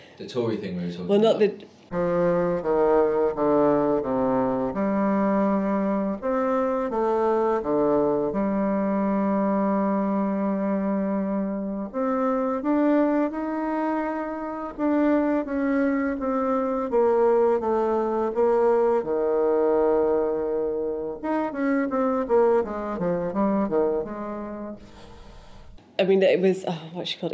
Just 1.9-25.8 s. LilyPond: \new Staff \with { instrumentName = "bassoon" } { \time 4/4 \tempo 4 = 84 f4 dis4 d4 c4 | g2 c'4 a4 | d4 g2.~ | g2 c'4 d'4 |
dis'2 d'4 cis'4 | c'4 ais4 a4 ais4 | dis2. dis'8 cis'8 | c'8 ais8 gis8 f8 g8 dis8 gis4 | }